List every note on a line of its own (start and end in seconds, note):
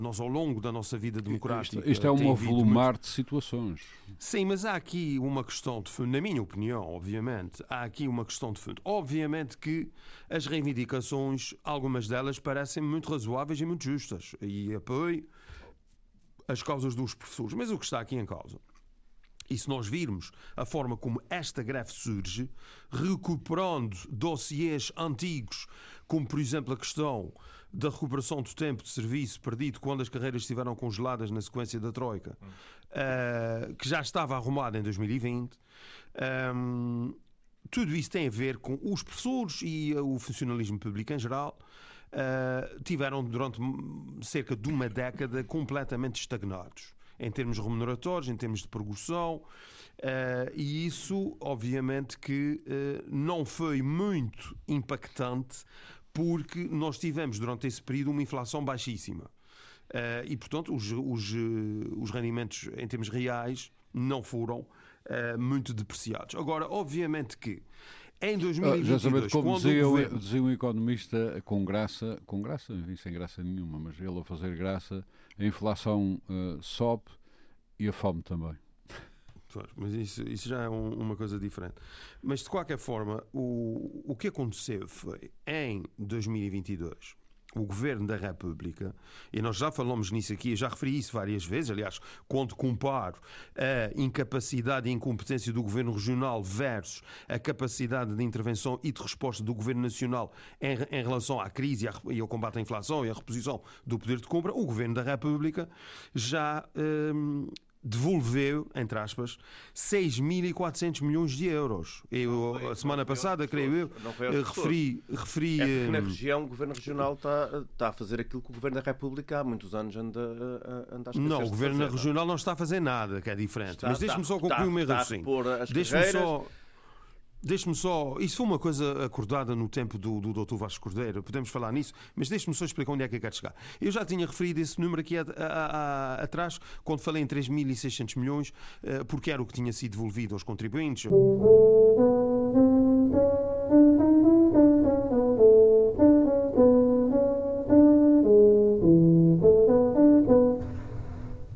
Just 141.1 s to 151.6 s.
141.10 141.39 G3
141.41 141.97 A3
141.97 142.53 B3
142.53 143.11 C4
143.12 143.69 C#4
143.69 143.98 D4
143.99 144.23 D#4
144.23 144.51 E4
144.54 144.82 D4
144.83 145.10 C#4
145.10 145.37 B3
145.37 145.94 A3
145.98 146.25 D4
146.25 146.53 C#4
146.56 147.10 B3
147.10 147.67 C#4
147.68 148.23 D4
148.23 148.80 G#3
148.81 149.39 E3
149.41 149.67 A3
149.67 149.95 B3
149.95 150.23 D4
150.27 150.56 B3